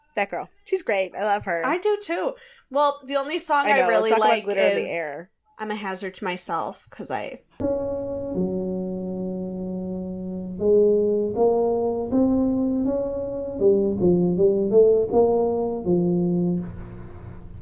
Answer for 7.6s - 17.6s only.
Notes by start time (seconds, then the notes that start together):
7.60 C#4
8.34 F#3
10.59 G#3
11.35 A#3
12.11 C4
12.84 C#4
13.59 G3
14.00 F3
14.36 G3
14.70 A3
15.11 A#3
15.84 F3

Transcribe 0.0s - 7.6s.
that girl. She's great. I love her. I do too. Well, the only song I, know, let's really about like glitter is the air. "I'm a Hazard to Myself" because I